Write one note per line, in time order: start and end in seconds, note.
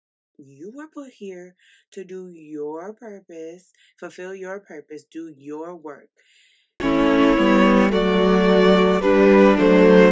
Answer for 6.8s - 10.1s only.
6.80 7.37 A3
6.80 7.36 C#4
6.80 7.91 E4
6.80 7.91 C#5
7.37 7.92 G3
7.37 7.89 B3
7.89 9.02 F#3
7.89 9.00 A3
7.89 9.01 F#4
7.89 9.01 D5
9.01 9.57 G3
9.01 9.58 G3
9.01 10.11 D4
9.01 9.56 B4
9.58 10.11 F#3
9.58 10.11 A3
9.58 10.11 C5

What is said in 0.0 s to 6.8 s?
You were put here to do your purpose, fulfill your purpose, do your work.